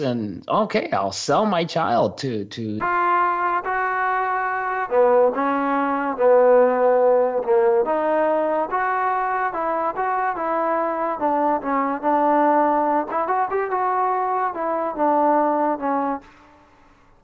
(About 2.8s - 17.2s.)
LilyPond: \new Staff \with { instrumentName = "trombone" } { \time 4/4 \tempo 4 = 143 f'2 fis'2~ | fis'4 b4 cis'2 | b2. ais4 | dis'2 fis'2 |
e'4 fis'4 e'2 | d'4 cis'4 d'2~ | d'8 e'8 fis'8 g'8 fis'2 | e'4 d'2 cis'4 | }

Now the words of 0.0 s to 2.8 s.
and okay i'll sell my child to to